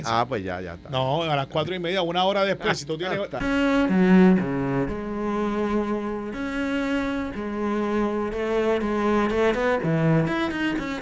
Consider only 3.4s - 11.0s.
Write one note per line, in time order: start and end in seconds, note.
3.40 3.88 C#4
3.88 4.37 F#3
4.40 4.88 C#3
4.88 6.33 G#3
6.33 7.31 C#4
7.34 8.32 G#3
8.32 8.81 A3
8.81 9.30 G#3
9.30 9.54 A3
9.54 9.79 B3
9.83 10.27 E3
10.27 10.51 E4
10.51 10.75 D#4
10.78 11.01 C#4